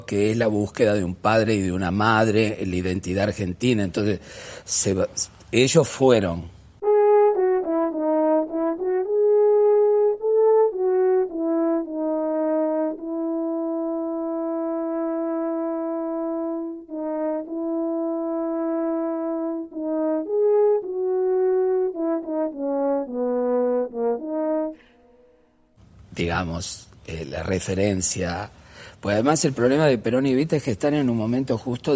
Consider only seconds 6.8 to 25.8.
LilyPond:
\new Staff \with { instrumentName = "horn" } { \time 4/4 \tempo 4 = 107 gis'4 fis'8 e'8 dis'4 e'8 fis'8 | gis'2 a'4 fis'4 | e'4 dis'2 e'4~ | e'1~ |
e'2 dis'4 e'4~ | e'2. dis'4 | gis'4 fis'2 e'8 dis'8 | cis'4 b4. ais8 dis'4 | }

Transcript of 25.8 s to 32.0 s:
digamos, eh, la referencia. Pues además el problema de Perón y Evita es que están en un momento justo